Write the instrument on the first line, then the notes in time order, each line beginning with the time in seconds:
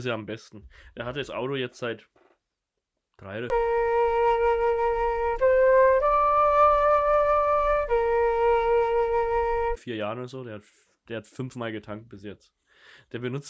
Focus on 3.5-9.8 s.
flute
3.50 A#4
5.40 C5
6.00 D5
7.88 A#4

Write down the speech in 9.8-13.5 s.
vier Jahren oder so. Der hat, der hat fünfmal getankt bis jetzt. Der benutzt